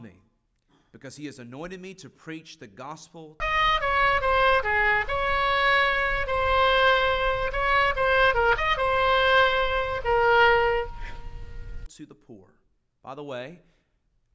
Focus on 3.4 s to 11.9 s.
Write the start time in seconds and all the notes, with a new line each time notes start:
3.40 D#5
3.80 C#5
4.21 C5
4.63 G#4
5.08 C#5
6.26 C5
7.52 C#5
7.96 C5
8.34 A#4
8.57 D#5
8.77 C5
10.04 A#4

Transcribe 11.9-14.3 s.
to the poor. By the way,